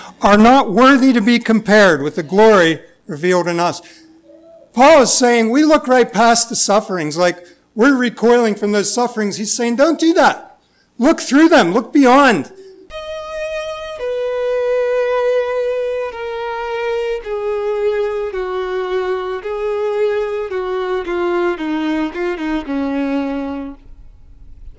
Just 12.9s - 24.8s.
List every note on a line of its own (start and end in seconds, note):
12.90 13.99 D#5
13.99 16.11 B4
16.11 17.20 A#4
17.23 18.32 G#4
18.32 19.42 F#4
19.42 20.50 G#4
20.50 21.05 F#4
21.05 21.57 F4
21.57 22.12 D#4
22.13 22.37 F4
22.37 22.64 D#4
22.65 23.74 C#4